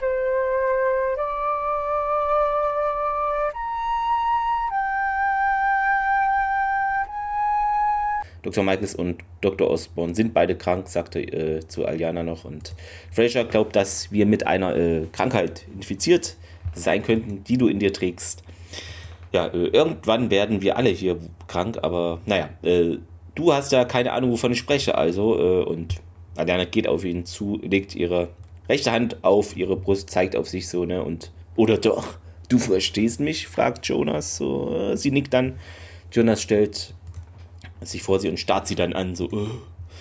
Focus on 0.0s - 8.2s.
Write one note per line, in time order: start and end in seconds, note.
0.00 1.16 C5
1.16 3.51 D5
3.52 4.70 A#5
4.70 7.05 G5
7.06 8.22 G#5